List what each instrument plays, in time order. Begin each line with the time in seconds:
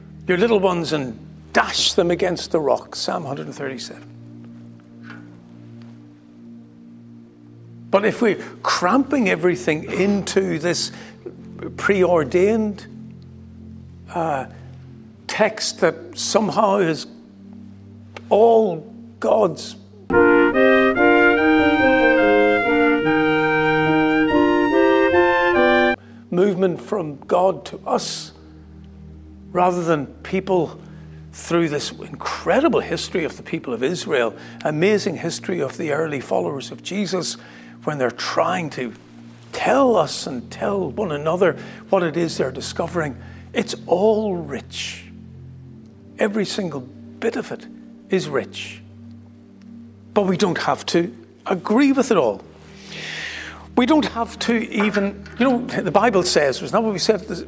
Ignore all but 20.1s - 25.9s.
20.10 tuba A#3, clarinet D4 F4, trumpet A#4
20.51 tuba C4, clarinet G4 C5, trumpet D#5
20.95 tuba D4, clarinet F4 A#4, trumpet F5
21.36 clarinet D#4, tuba D#4, trumpet G5
21.58 tuba D4
21.79 tuba C4, clarinet C5
21.99 tuba A#3
22.16 tuba G#3, trumpet F5
22.62 tuba A#3, clarinet D4 A#4
23.02 tuba D#3, clarinet D#4, trumpet G5
23.85 tuba D#4
24.27 tuba D4, clarinet F4, trumpet A#5
24.69 tuba E4, clarinet G4 C5
25.11 clarinet F4, tuba F4, trumpet A5
25.53 tuba B3, clarinet D5, trumpet G5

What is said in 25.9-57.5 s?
movement from God to us, rather than people through this incredible history of the people of Israel, amazing history of the early followers of Jesus, when they're trying to tell us and tell one another what it is they're discovering. It's all rich. Every single bit of it is rich. But we don't have to agree with it all. We don't have to even, you know, the Bible says, was not what we said